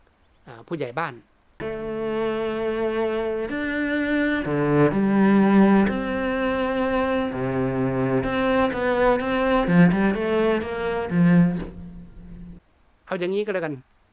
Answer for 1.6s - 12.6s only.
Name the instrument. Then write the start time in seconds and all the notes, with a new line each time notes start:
cello
1.60 A3
3.49 D4
4.45 D3
4.91 G3
5.88 C4
7.32 C3
8.23 C4
8.72 B3
9.20 C4
9.67 F3
9.91 G3
10.14 A3
10.61 A#3
11.10 F3